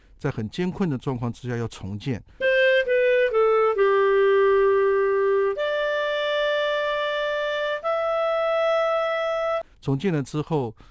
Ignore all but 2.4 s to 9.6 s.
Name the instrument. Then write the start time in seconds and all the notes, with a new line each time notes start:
clarinet
2.40 C5
2.86 B4
3.31 A4
3.75 G4
5.56 D5
7.82 E5